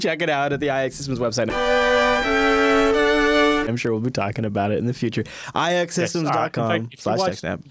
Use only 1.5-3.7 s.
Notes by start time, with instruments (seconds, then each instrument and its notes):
1.50 cello B3, viola B4, violin D5 G5
2.22 cello C#4, viola A4, violin E5
2.92 cello D4, violin D5 F#5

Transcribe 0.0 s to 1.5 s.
Check it out at the IX Systems website.